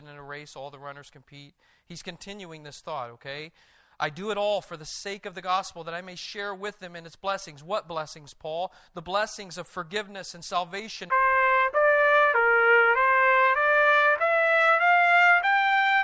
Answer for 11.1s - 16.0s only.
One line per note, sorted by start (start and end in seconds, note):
11.10 11.72 C5
11.73 12.33 D5
12.33 12.95 A#4
12.95 13.55 C5
13.55 14.16 D5
14.19 14.79 E5
14.79 15.41 F5
15.43 16.04 G5